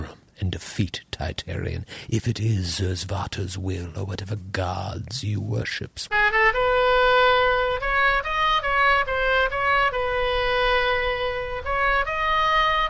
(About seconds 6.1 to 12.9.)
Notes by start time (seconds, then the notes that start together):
6.11 G#4
6.31 A4
6.53 B4
7.80 C#5
8.23 D#5
8.62 C#5
9.07 C5
9.50 C#5
9.92 B4
11.64 C#5
12.05 D#5